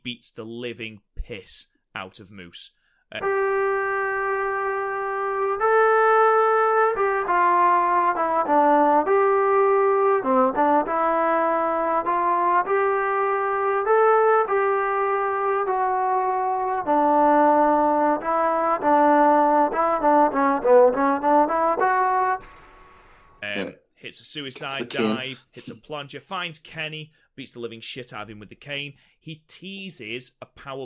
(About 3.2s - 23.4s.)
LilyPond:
\new Staff \with { instrumentName = "trombone" } { \time 4/4 \tempo 4 = 100 g'1 | a'2~ a'16 g'8 f'4~ f'16~ | f'16 e'8 d'4 g'2 c'16~ | c'16 d'8 e'2 f'4 g'16~ |
g'4.~ g'16 a'4 g'4~ g'16~ | g'8. fis'2 d'4~ d'16~ | d'4 e'4 d'4. e'8 | d'8 cis'8 b8 cis'8 d'8 e'8 fis'4 | }